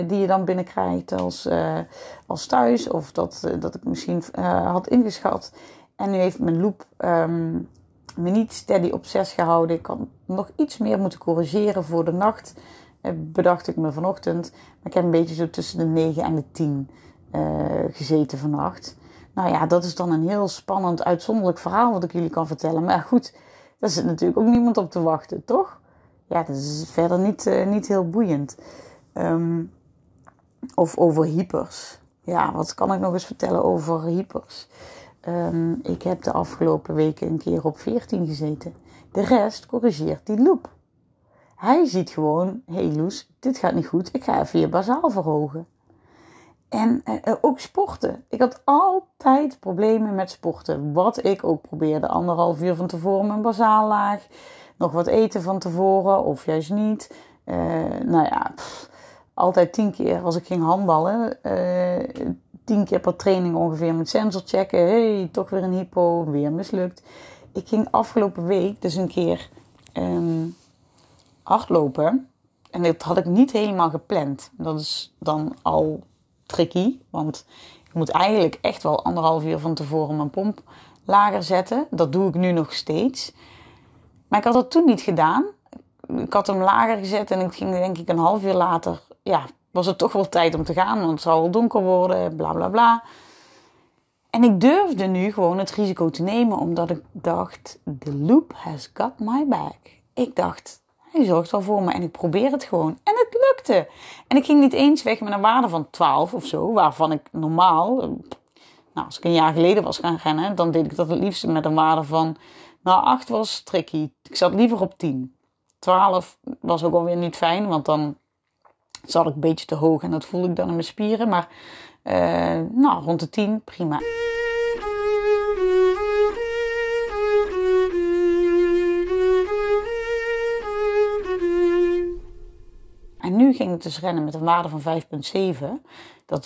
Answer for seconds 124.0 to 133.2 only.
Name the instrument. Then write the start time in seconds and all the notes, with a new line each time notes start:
viola
124.00 A#4
124.81 G#4
125.56 F#4
125.95 G#4
126.35 A#4
127.09 G#4
127.51 F#4
127.90 F4
129.06 F#4
129.46 G#4
129.85 A#4
130.62 G#4
131.24 F#4
131.39 F4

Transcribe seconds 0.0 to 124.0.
uh, die je dan binnenkrijgt als, uh, als thuis. Of dat, dat ik misschien had ingeschat. En nu heeft mijn loop um, me niet steady op 6 gehouden. Ik had nog iets meer moeten corrigeren voor de nacht. bedacht ik me vanochtend. Maar ik heb een beetje zo tussen de 9 en de 10 gezeten vannacht. Nou ja, dat is dan een heel spannend, uitzonderlijk verhaal wat ik jullie kan vertellen. Maar goed, daar zit natuurlijk ook niemand op te wachten, toch? Ja, dat is verder niet, uh, niet heel boeiend. Um, of over hypers. ja, wat kan ik nog eens vertellen over hypers? Ehm, ik heb de afgelopen weken een keer op 14 gezeten. De rest corrigeert die loop. Hij ziet gewoon, hé hey Loes, dit gaat niet goed, ik ga even je bazaal verhogen. En uh, ook sporten. Ik had altijd problemen met sporten. Wat ik ook probeerde. Anderhalf uur van tevoren mijn bazaal laag. Nog wat eten van tevoren of juist niet. Uh, nou ja, altijd tien keer als ik ging handballen. Tien keer per training ongeveer met sensor checken. hey, toch weer een hypo, weer mislukt. Ik ging afgelopen week dus een keer um, hardlopen. En dat had ik niet helemaal gepland. Dat is dan al tricky. Want ik moet eigenlijk echt wel anderhalf uur van tevoren mijn pomp lager zetten. Dat doe ik nu nog steeds. Maar ik had dat toen niet gedaan. Ik had hem lager gezet en ik ging denk ik een half uur later. Ja, was het toch wel tijd om te gaan, want het zou wel donker worden, bla bla bla. En ik durfde nu gewoon het risico te nemen, omdat ik dacht: the loop has got my back. Ik dacht, hij zorgt wel voor me en ik probeer het gewoon. En het lukte. En ik ging niet eens weg met een waarde van 12 of zo, waarvan ik normaal, nou, als ik een jaar geleden was gaan rennen, dan deed ik dat het liefst met een waarde van, nou, 8 was tricky. Ik zat liever op 10. 12 was ook alweer niet fijn, want dan zat ik een beetje te hoog en dat voelde ik dan in mijn spieren. Maar uh, nou, rond de 10, prima.